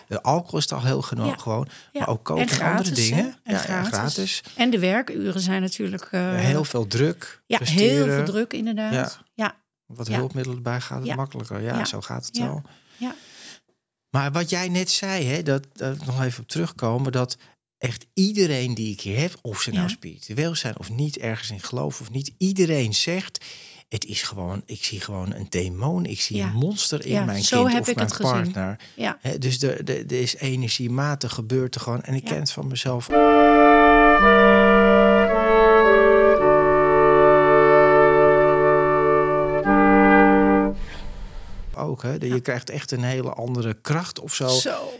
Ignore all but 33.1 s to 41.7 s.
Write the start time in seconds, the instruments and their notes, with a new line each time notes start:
33.10 bassoon D4, clarinet A4, oboe D5, flute F5
34.18 bassoon G3, clarinet A#4, flute E5
35.27 bassoon A3, clarinet A4, oboe C#5
35.83 clarinet G4, flute D5
36.37 bassoon D3, clarinet F#4, oboe A4
39.62 bassoon G3, clarinet D4, oboe G4, flute A#4